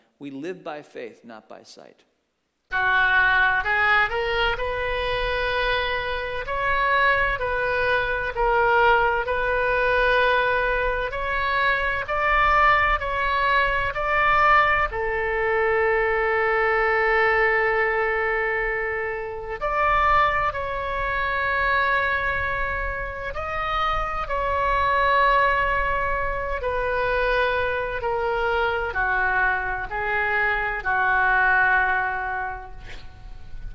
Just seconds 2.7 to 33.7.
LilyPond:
\new Staff \with { instrumentName = "oboe" } { \time 4/4 \tempo 4 = 64 fis'4 gis'8 ais'8 b'2 | cis''4 b'4 ais'4 b'4~ | b'4 cis''4 d''4 cis''4 | d''4 a'2.~ |
a'2 d''4 cis''4~ | cis''2 dis''4 cis''4~ | cis''4. b'4. ais'4 | fis'4 gis'4 fis'2 | }